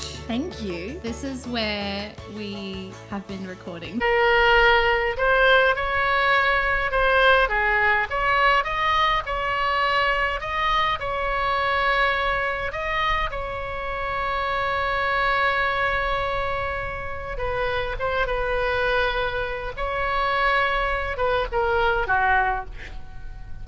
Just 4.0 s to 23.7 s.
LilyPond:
\new Staff \with { instrumentName = "oboe" } { \time 4/4 \tempo 4 = 103 ais'2 c''4 cis''4~ | cis''4 c''4 gis'4 cis''4 | dis''4 cis''2 dis''4 | cis''2. dis''4 |
cis''1~ | cis''2. b'4 | c''8 b'2~ b'8 cis''4~ | cis''4. b'8 ais'4 fis'4 | }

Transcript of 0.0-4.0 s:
Thank you. This is where we have been recording